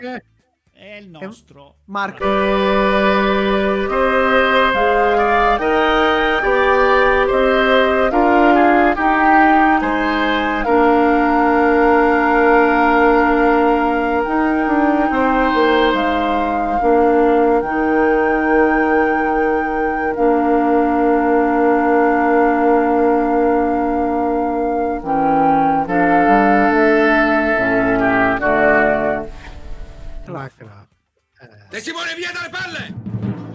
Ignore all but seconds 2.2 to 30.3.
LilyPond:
<<
  \new Staff \with { instrumentName = "flute" } { \time 4/4 \tempo 4 = 71 d''2 dis''4 f''4 | g''2 dis''4 f''4 | g''4 gis''4 f''2~ | f''2~ f''16 g''4.~ g''16~ |
g''16 f''2 g''4.~ g''16~ | g''4~ g''16 f''2~ f''8.~ | f''2. g''4 | f''4 e''2 d''4 | }
  \new Staff \with { instrumentName = "oboe" } { \time 4/4 b'2 c''4. d''8 | dis''4 d''4 c''4 ais'8 gis'8 | g'4 c''4 ais'2~ | ais'2.~ ais'16 c''8.~ |
c''4~ c''16 ais'2~ ais'8.~ | ais'1~ | ais'1 | a'2~ a'8 g'8 fis'4 | }
  \new Staff \with { instrumentName = "clarinet" } { \time 4/4 g'2. gis'4 | ais'4 g'2 f'4 | dis'2 d'2~ | d'2~ d'16 dis'4.~ dis'16~ |
dis'4~ dis'16 d'4 dis'4.~ dis'16~ | dis'4~ dis'16 d'2~ d'8.~ | d'2. cis'4 | d'2 cis'4 a4 | }
  \new Staff \with { instrumentName = "bassoon" } { \time 4/4 g2 c'4 gis4 | dis'4 b4 c'4 d'4 | dis'4 gis4 ais2~ | ais2~ ais16 dis'8 d'8 c'8 ais16~ |
ais16 gis4 ais4 dis4.~ dis16~ | dis4~ dis16 ais2~ ais8.~ | ais2. e4 | f8 g8 a4 a,4 d4 | }
>>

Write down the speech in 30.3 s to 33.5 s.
Ruffalo. Eh, Te Simone, via dalle palle!